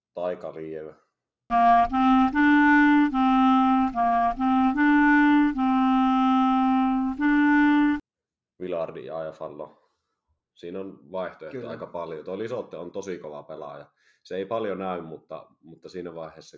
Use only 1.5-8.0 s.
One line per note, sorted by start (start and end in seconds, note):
1.50 1.87 A#3
1.90 2.31 C4
2.32 3.10 D4
3.10 3.91 C4
3.93 4.33 A#3
4.36 4.74 C4
4.74 5.54 D4
5.54 7.16 C4
7.18 7.99 D4